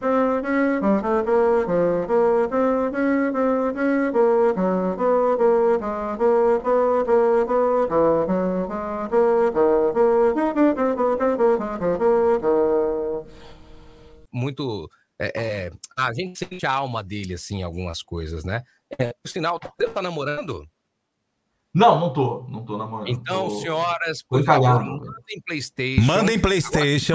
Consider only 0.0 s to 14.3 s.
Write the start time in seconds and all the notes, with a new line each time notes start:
0.01 C4
0.42 C#4
0.81 G3
1.02 A3
1.25 A#3
1.66 F3
2.07 A#3
2.50 C4
2.91 C#4
3.32 C4
3.74 C#4
4.13 A#3
4.55 F#3
4.96 B3
5.37 A#3
5.80 G#3
6.17 A#3
6.63 B3
7.06 A#3
7.46 B3
7.88 E3
8.27 F#3
8.67 G#3
9.10 A#3
9.53 D#3
9.93 A#3
10.34 D#4
10.54 D4
10.75 C4
10.96 B3
11.19 C4
11.37 A#3
11.58 G#3
11.79 F3
11.98 A#3
12.41 D#3